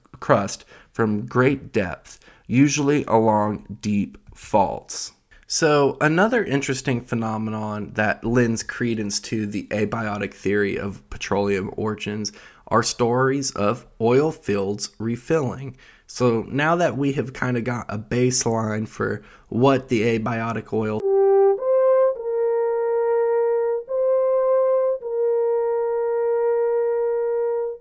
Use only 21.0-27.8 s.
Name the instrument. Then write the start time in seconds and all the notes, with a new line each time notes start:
horn
21.00 G4
21.58 C5
22.16 A#4
23.87 C5
25.01 A#4